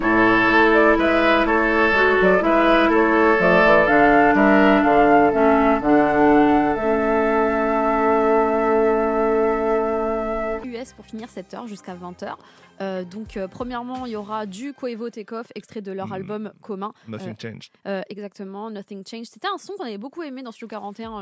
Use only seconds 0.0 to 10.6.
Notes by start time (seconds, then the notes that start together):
0.00 A2 E4 A4 C#5
0.47 A3
0.73 D5
0.97 G#3 B4 E5
1.44 A3 A4 C#5
1.92 G#3 F#4
2.21 F#3 D5
2.39 G#3 E4 B4 E5
2.88 A3 A4 C#5
3.38 F3 A3 D5
3.65 E3
3.86 D3 D4 F5
4.34 G3 A#4 E5
4.81 D3 A4 F5
5.31 A3 C#4 E5
5.80 D3 D4 F#5
6.74 A3 C#4 E5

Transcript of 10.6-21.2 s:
US pour finir cette heure jusqu'à 20h. Euh, donc, euh, premièrement, il y aura du Quavo Takeoff, extrait de leur Mm. album commun. Nothing Euh, Changed. euh, exactement, Nothing Changed. C'était un son qu'on avait beaucoup aimé dans Studio 41